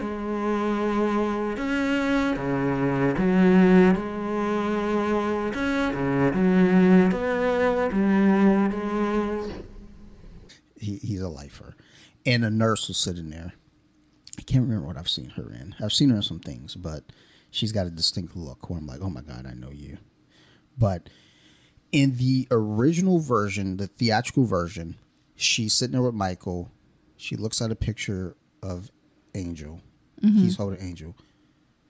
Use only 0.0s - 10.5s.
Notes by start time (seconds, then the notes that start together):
0.00 G#3
1.57 C#4
2.36 C#3
3.17 F#3
3.95 G#3
5.53 C#4
5.93 C#3
6.33 F#3
7.11 B3
7.92 G3
8.70 G#3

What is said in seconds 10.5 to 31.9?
He, he's a lifer. And a nurse was sitting there. I can't remember what I've seen her in. I've seen her in some things, but she's got a distinct look where I'm like, oh my God, I know you. But in the original version, the theatrical version, she's sitting there with Michael. She looks at a picture of Angel. He's holding Angel.